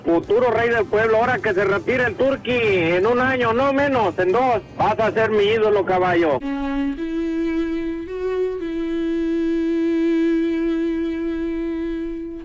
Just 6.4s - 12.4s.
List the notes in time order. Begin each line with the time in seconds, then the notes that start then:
6.41 C#4
6.97 E4
8.06 F#4
8.60 E4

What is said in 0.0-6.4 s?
Futuro rey del pueblo. Ahora que se retire el Turqui en un año, no menos, en dos. Vas a ser mi ídolo, caballo.